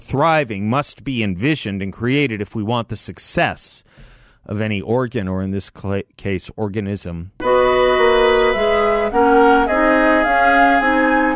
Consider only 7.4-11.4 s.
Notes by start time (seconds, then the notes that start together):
7.40 B3 F#4 B4 D#5
7.97 A#3
8.53 G#3 G#4 E5
9.10 A#3 C#4 A#4 F#5
9.67 C4 D#4 G#4 D#5
10.23 C#4 F5
10.79 C4 D#4 G#5